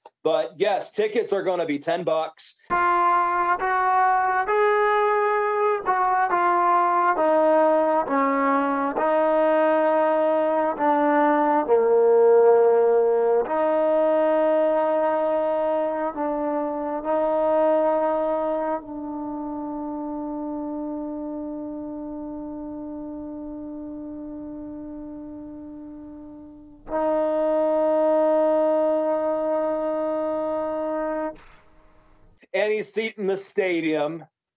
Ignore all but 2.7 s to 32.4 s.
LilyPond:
\new Staff \with { instrumentName = "trombone" } { \time 4/4 \tempo 4 = 67 f'4 fis'4 gis'4. fis'8 | f'4 dis'4 cis'4 dis'4~ | dis'4 d'4 ais2 | dis'2. d'4 |
dis'2 d'2~ | d'1~ | d'2. dis'4~ | dis'1 | }